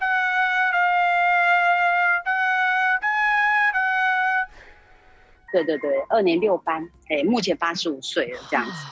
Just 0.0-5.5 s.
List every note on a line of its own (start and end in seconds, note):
0.00 0.72 F#5
0.72 2.22 F5
2.25 3.00 F#5
3.01 3.73 G#5
3.73 4.48 F#5